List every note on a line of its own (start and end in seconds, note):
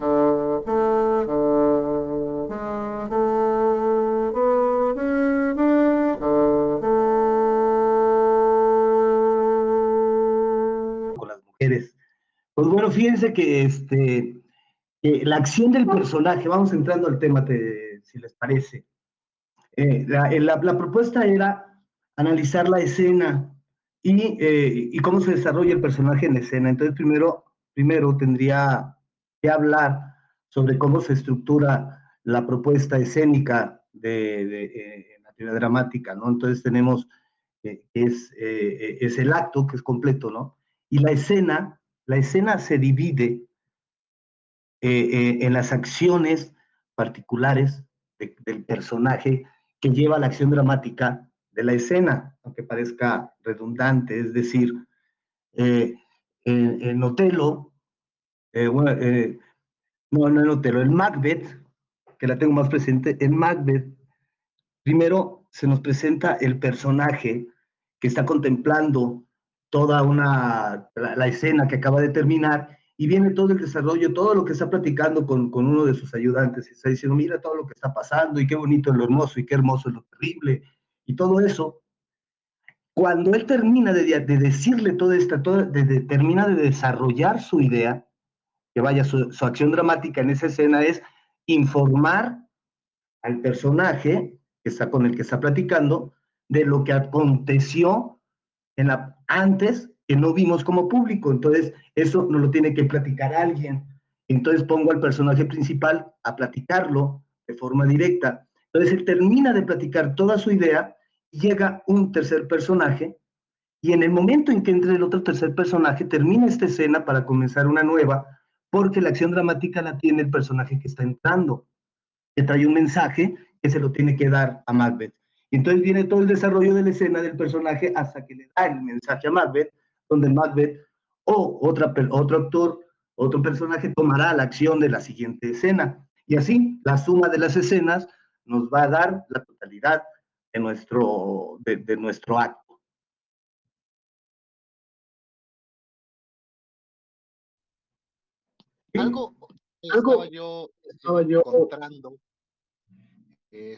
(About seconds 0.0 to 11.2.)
0.00 0.59 D3
0.66 1.26 A3
1.26 2.48 D3
2.48 3.09 G#3
3.09 4.32 A3
4.32 4.94 B3
4.94 5.55 C#4
5.55 6.17 D4
6.20 6.80 D3
6.80 11.13 A3